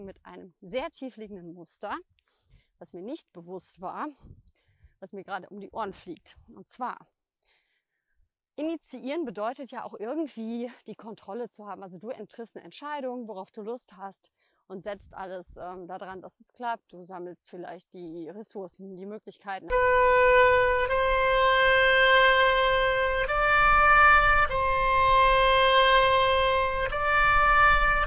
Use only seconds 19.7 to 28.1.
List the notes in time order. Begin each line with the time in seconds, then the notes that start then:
19.70 B4
20.88 C5
23.27 D5
24.49 C5
26.91 D5